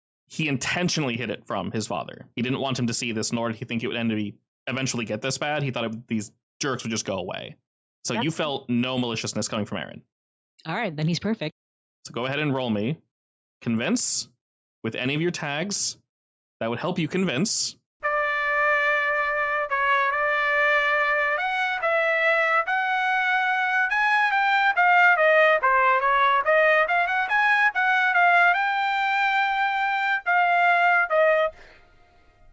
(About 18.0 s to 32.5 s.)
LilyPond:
\new Staff \with { instrumentName = "trumpet" } { \time 4/4 \tempo 4 = 142 d''1 | cis''4 d''2. | fis''4 e''2 fis''4~ | fis''2 gis''4 g''4 |
f''4 dis''4 c''4 cis''4 | dis''4 f''8 fis''8 gis''4 fis''4 | f''4 g''2.~ | g''4 f''2 dis''4 | }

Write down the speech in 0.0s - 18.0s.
he intentionally hid it from his father. He didn't want him to see this, nor did he think it would end up eventually get this bad. He thought it, these jerks would just go away. So you felt no maliciousness coming from Aaron. All right, then he's perfect. So go ahead and roll me. Convince with any of your tags that would help you convince,